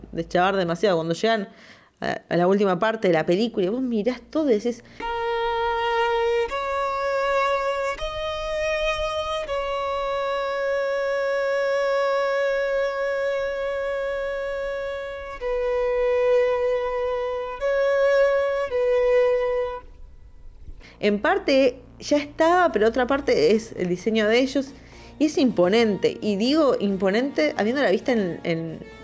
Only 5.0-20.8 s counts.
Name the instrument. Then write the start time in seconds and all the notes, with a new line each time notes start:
violin
5.00 A#4
6.49 C#5
7.98 D#5
9.47 C#5
15.40 B4
17.60 C#5
18.70 B4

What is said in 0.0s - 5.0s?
deschavar demasiado, cuando llegan a, la última parte de la película y vos mirás todo y decís,